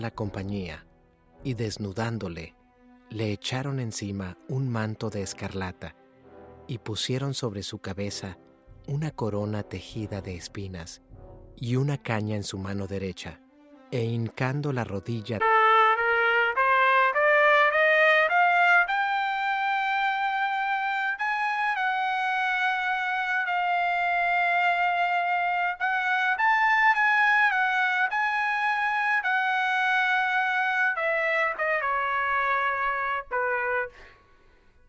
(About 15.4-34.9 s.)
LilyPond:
\new Staff \with { instrumentName = "trumpet" } { \time 4/4 \tempo 4 = 104 a'4 ais'4 c''4 d''4 | dis''4 f''4 g''2~ | g''2 gis''4 fis''4~ | fis''2 f''2~ |
f''2 fis''4 a''4 | gis''4 fis''4 gis''2 | fis''2. e''4 | dis''8 cis''2~ cis''8 b'4 | }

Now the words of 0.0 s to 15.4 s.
la compañía, y desnudándole, le echaron encima un manto de escarlata, y pusieron sobre su cabeza una corona tejida de espinas, y una caña en su mano derecha, e hincando la rodilla